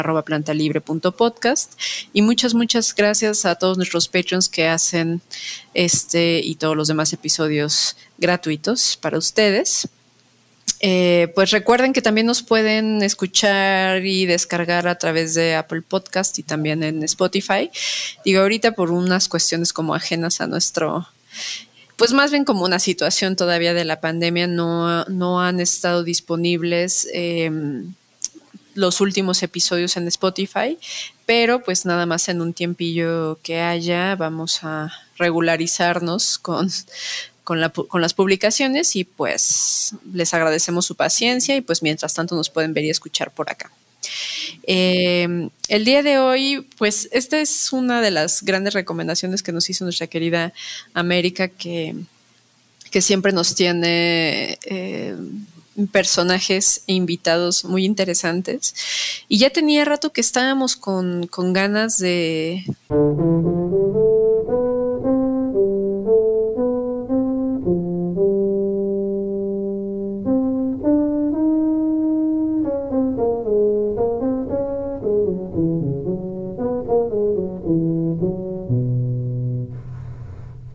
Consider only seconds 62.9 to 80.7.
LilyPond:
\new Staff \with { instrumentName = "tuba" } { \time 4/4 \tempo 4 = 114 d8 e8 f8 g8 a4 b4 | c'4 g4 a4 b4 | c'4 f4 g2~ | g2 c'4 d'4 |
dis'2~ dis'8 cis'8 c'8 ais8 | gis4 ais8 c'8 cis'4 gis8 fis8 | e8 cis8 fis4 b8 ais8 gis8 fis8 | e4 fis4 b,2 | }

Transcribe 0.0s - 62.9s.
arroba plantalibre.podcast. Y muchas, muchas gracias a todos nuestros patrons que hacen este y todos los demás episodios gratuitos para ustedes. Eh, pues recuerden que también nos pueden escuchar y descargar a través de Apple Podcast y también en Spotify. Digo, ahorita por unas cuestiones como ajenas a nuestro, pues más bien como una situación todavía de la pandemia, no, no han estado disponibles. Eh, los últimos episodios en Spotify, pero pues nada más en un tiempillo que haya vamos a regularizarnos con, con, la, con, las publicaciones y pues les agradecemos su paciencia y pues mientras tanto nos pueden ver y escuchar por acá. Eh, el día de hoy, pues esta es una de las grandes recomendaciones que nos hizo nuestra querida América que, que siempre nos tiene... Eh, personajes e invitados muy interesantes. Y ya tenía rato que estábamos con, con ganas de,